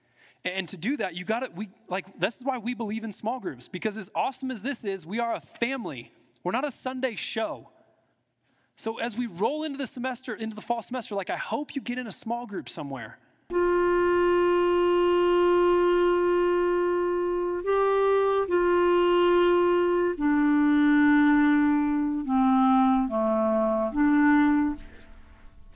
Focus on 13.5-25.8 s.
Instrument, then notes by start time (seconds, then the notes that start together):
clarinet
13.50 F4
17.64 G4
18.48 F4
20.17 D4
22.25 C4
23.08 A3
23.91 D4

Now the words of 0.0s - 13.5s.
And to do that, you got to, we, like, this is why we believe in small groups, because as awesome as this is, we are a family. We're not a Sunday show. So as we roll into the semester, into the fall semester, like, I hope you get in a small group somewhere.